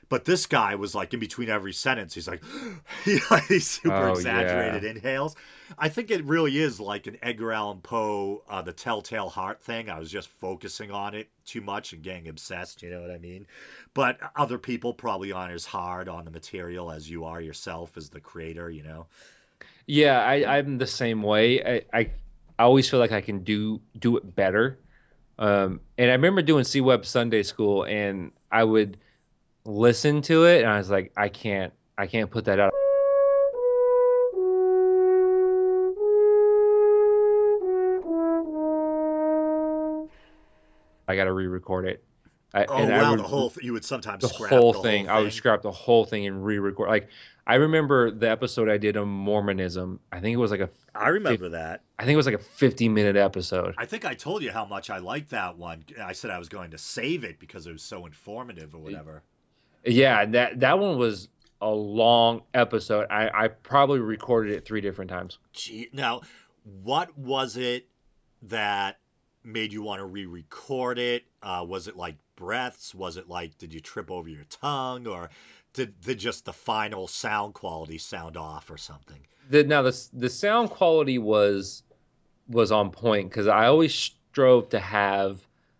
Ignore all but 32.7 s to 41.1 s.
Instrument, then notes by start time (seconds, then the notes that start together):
horn
32.70 C#5
33.53 B4
34.33 F#4
35.96 G#4
37.60 F#4
38.05 E4
38.43 D#4